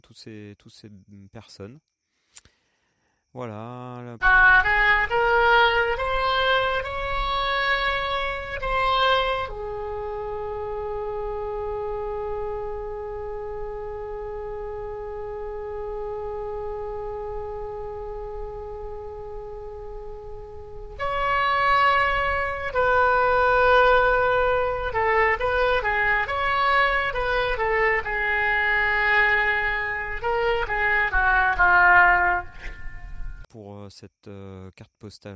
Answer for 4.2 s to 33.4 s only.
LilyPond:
\new Staff \with { instrumentName = "oboe" } { \time 4/4 \tempo 4 = 68 fis'8 gis'8 ais'4 c''4 cis''4~ | cis''4 c''4 gis'2~ | gis'1~ | gis'1~ |
gis'2. cis''4~ | cis''4 b'2~ b'8 a'8 | b'8 gis'8 cis''4 b'8 a'8 gis'4~ | gis'4. ais'8 gis'8 fis'8 f'4 | }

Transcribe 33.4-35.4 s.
pour euh, cette carte postale